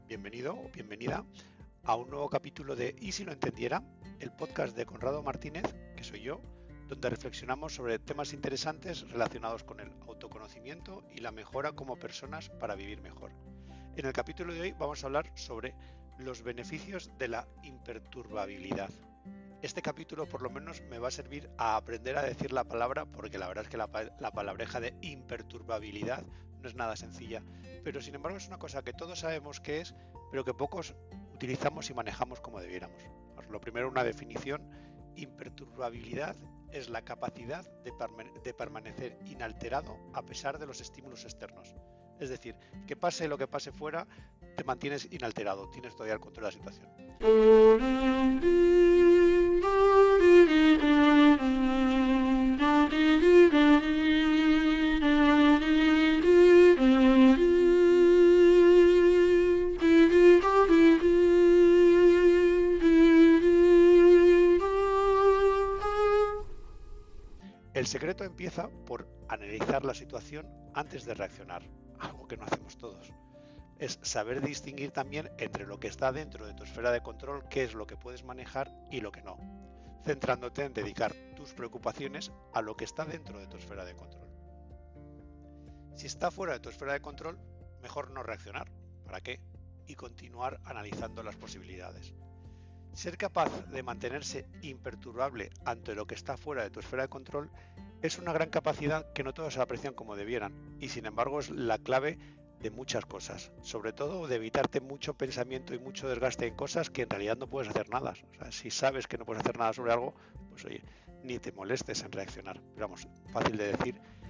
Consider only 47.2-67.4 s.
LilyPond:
\new Staff \with { instrumentName = "viola" } { \time 4/4 \tempo 4 = 100 a4 c'4 f'2 | g'4 f'8 dis'8 d'4 c'4~ | c'4 d'8 dis'8 f'8 d'8 dis'4~ | dis'4 d'4 dis'4 f'4 |
c'4 f'2.~ | f'4 e'8 f'8 g'8 e'8 f'4~ | f'2 e'4 f'4~ | f'4 g'2 gis'4 | }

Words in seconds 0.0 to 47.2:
Bienvenido o bienvenida a un nuevo capítulo de Y si no entendiera, el podcast de Conrado Martínez, que soy yo, donde reflexionamos sobre temas interesantes relacionados con el autoconocimiento y la mejora como personas para vivir mejor. En el capítulo de hoy vamos a hablar sobre los beneficios de la imperturbabilidad. Este capítulo por lo menos me va a servir a aprender a decir la palabra porque la verdad es que la, palabreja de imperturbabilidad no es nada sencilla, pero sin embargo es una cosa que todos sabemos que es, pero que pocos utilizamos y manejamos como debiéramos. lo primero, una definición, imperturbabilidad es la capacidad de permanecer inalterado a pesar de los estímulos externos. Es decir, que pase lo que pase fuera, te mantienes inalterado, tienes todavía el control de la situación.